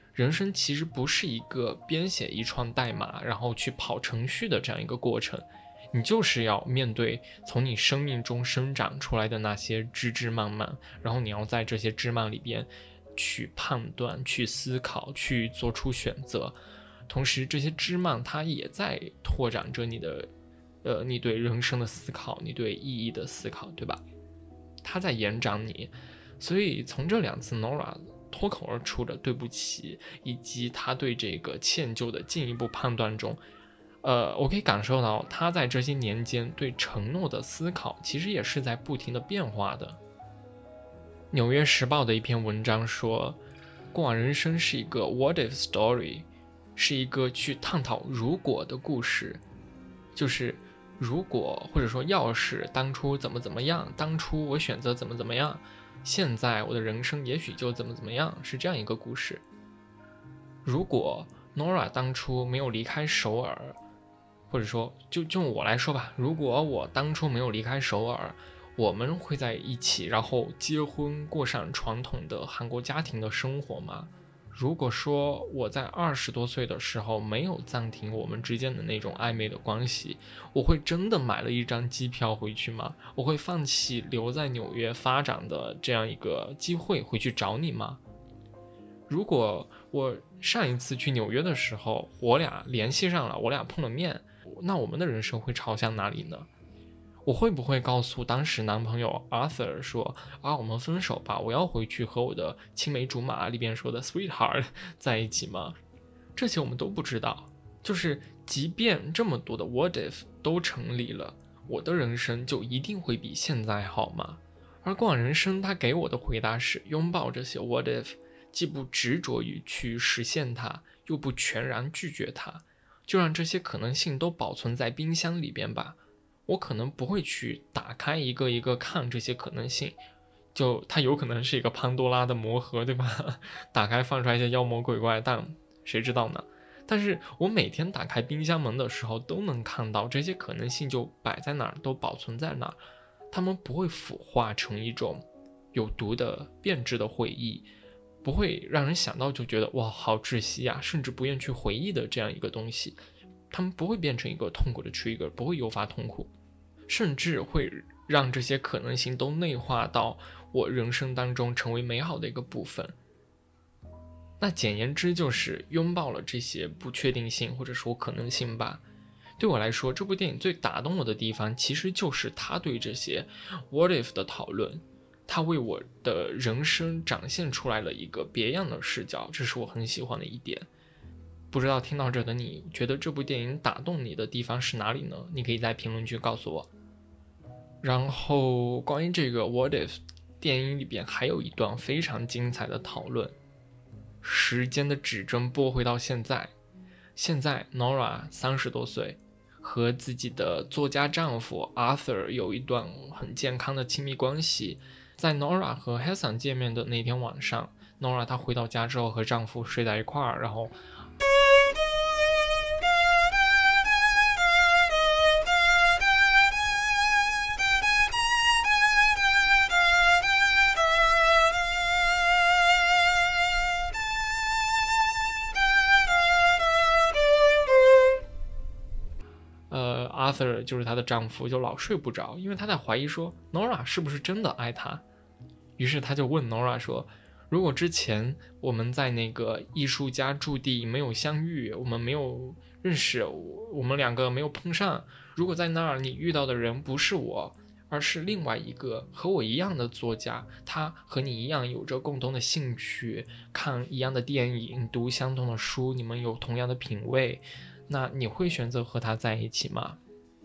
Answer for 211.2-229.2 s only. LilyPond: \new Staff \with { instrumentName = "violin" } { \time 4/4 \tempo 4 = 113 cis''4 dis''2 f''4 | g''4 gis''4 f''4 dis''4 | f''4 g''4 gis''2 | g''8 gis''8 ais''4 gis''4 g''4 |
f''4 g''4 e''4. f''8~ | f''1 | a''2. g''4 | f''4 e''4 d''4 c''4 | }